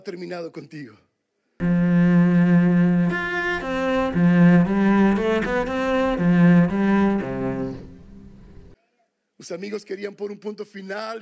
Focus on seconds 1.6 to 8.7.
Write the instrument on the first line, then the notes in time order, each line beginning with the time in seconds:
cello
1.60 F3
3.10 F4
3.61 C4
4.14 F3
4.65 G3
5.16 A3
5.44 B3
5.67 C4
6.18 F3
6.68 G3
7.21 C3